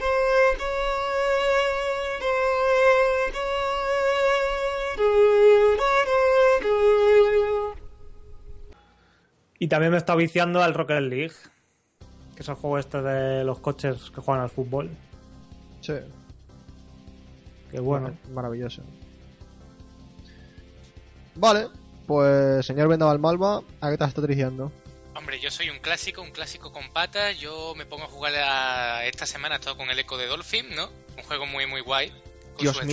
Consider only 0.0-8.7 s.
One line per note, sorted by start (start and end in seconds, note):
0.00 0.55 C5
0.58 2.20 C#5
2.20 3.30 C5
3.33 4.97 C#5
4.97 5.78 G#4
5.78 6.06 C#5
6.06 6.61 C5
6.62 7.72 G#4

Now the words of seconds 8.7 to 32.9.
Y también me está viciando al Rocket League, que es el juego este de los coches que juegan al fútbol. sí, Que bueno, maravilloso. Vale, pues señor Vendaval Malva, ¿a qué te has estado diciendo? Hombre, yo soy un clásico, un clásico con patas. Yo me pongo a jugar a- esta semana, he estado con el Echo de Dolphin, ¿no? Un juego muy, muy guay. Con Dios su mío.